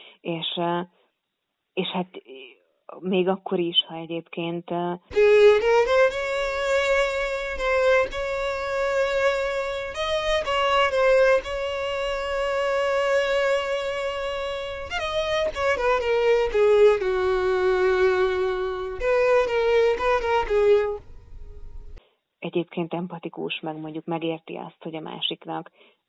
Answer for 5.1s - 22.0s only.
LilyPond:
\new Staff \with { instrumentName = "violin" } { \time 4/4 \tempo 4 = 121 gis'4 ais'8 c''8 cis''2~ | cis''4 c''4 cis''2~ | cis''4.~ cis''16 dis''4 cis''4 c''16~ | c''8. cis''2.~ cis''16~ |
cis''2.~ cis''8. f''16 | dis''4 cis''8 b'8 ais'4 gis'4 | fis'1 | b'4 ais'4 b'8 ais'8 gis'4 | }